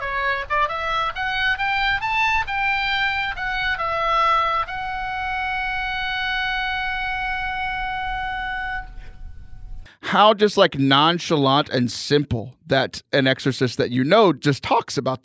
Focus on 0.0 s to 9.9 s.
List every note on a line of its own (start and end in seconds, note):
0.00 0.44 C#5
0.49 0.68 D5
0.68 1.12 E5
1.15 1.58 F#5
1.58 2.00 G5
2.00 2.44 A5
2.47 3.35 G5
3.36 3.78 F#5
3.78 4.66 E5
4.66 8.86 F#5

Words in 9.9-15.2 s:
how just like nonchalant and simple that an exorcist that you know just talks about